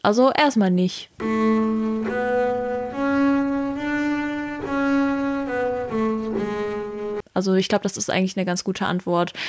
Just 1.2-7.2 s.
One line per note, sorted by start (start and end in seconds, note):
1.20 2.06 A3
2.08 2.92 B3
2.92 3.76 C#4
3.76 4.61 D4
4.65 5.47 C#4
5.47 5.89 B3
5.89 6.32 A3
6.37 7.20 G#3